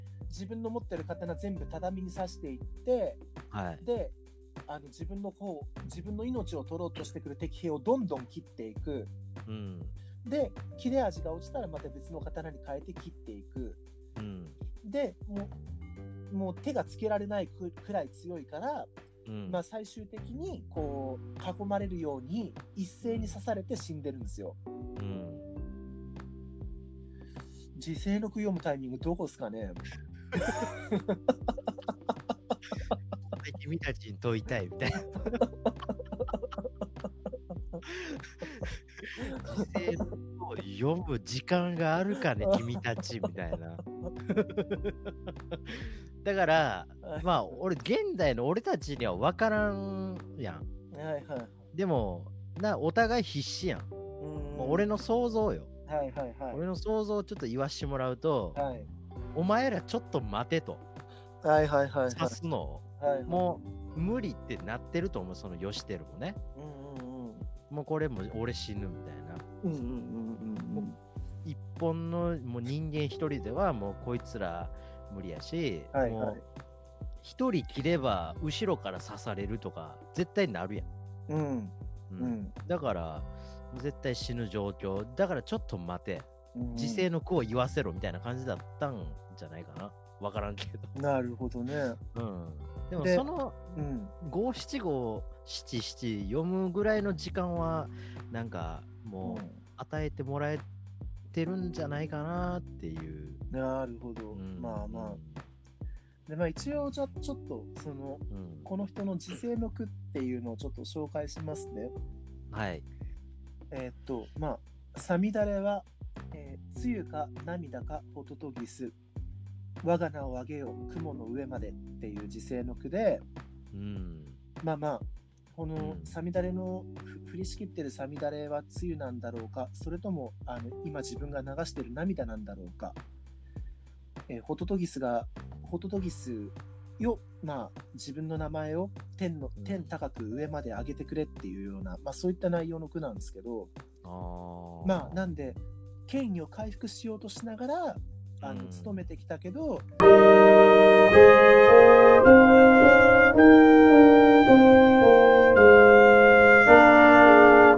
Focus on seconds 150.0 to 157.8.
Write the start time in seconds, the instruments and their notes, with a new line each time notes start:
150.00 tuba G3, trombone D#4, horn A#4, trumpet D#5
151.11 tuba G#3, trombone G#4, horn C5
151.67 tuba A#3
152.23 tuba C4, trombone D#4, trumpet F5
152.82 tuba C#4
153.34 tuba D#4, horn A#4, trumpet G5
153.89 tuba D4
154.47 tuba C4, horn C5
155.01 tuba A#3
155.55 tuba G#3, trumpet F5
156.66 tuba A#3, trombone D4, horn A#4
157.24 horn G#4